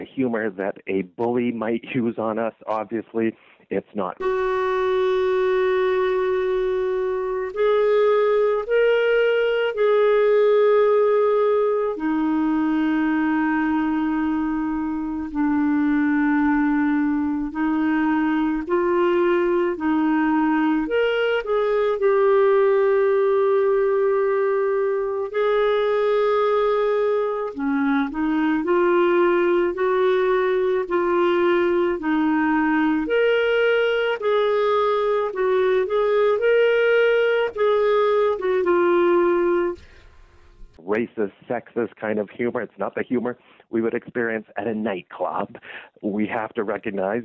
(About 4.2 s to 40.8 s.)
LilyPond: \new Staff \with { instrumentName = "clarinet" } { \time 4/4 \tempo 4 = 54 fis'2. gis'4 | ais'4 gis'2 dis'4~ | dis'2 d'2 | dis'4 f'4 dis'4 ais'8 gis'8 |
g'2. gis'4~ | gis'4 cis'8 dis'8 f'4 fis'4 | f'4 dis'4 ais'4 gis'4 | fis'8 gis'8 ais'4 gis'8. fis'16 f'4 | }